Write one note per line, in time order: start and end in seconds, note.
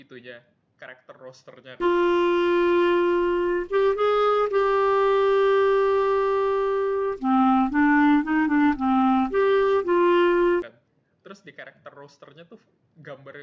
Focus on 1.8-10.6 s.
1.80 3.66 F4
3.69 3.95 G4
3.95 4.49 G#4
4.50 7.18 G4
7.18 7.70 C4
7.70 8.23 D4
8.23 8.47 D#4
8.47 8.74 D4
8.76 9.30 C4
9.30 9.84 G4
9.84 10.62 F4